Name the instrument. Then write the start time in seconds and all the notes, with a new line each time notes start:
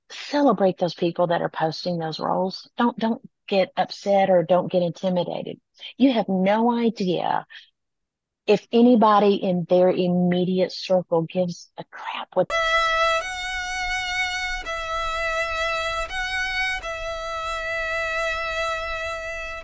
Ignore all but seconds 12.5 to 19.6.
violin
12.50 E5
13.20 F#5
14.65 E5
16.09 F#5
16.82 E5